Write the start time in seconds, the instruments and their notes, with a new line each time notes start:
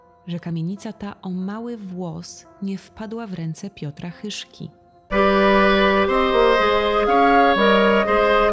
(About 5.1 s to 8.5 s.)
5.10 bassoon G3, clarinet G4, oboe B4, flute D5
6.07 bassoon C4, oboe C5, flute D#5
6.32 bassoon A#3
6.58 bassoon G#3, clarinet G#4
7.05 bassoon C#4, oboe C#5, flute F5
7.55 bassoon G3, clarinet A#4, flute D#5
8.05 bassoon G#3, clarinet G#4, oboe C5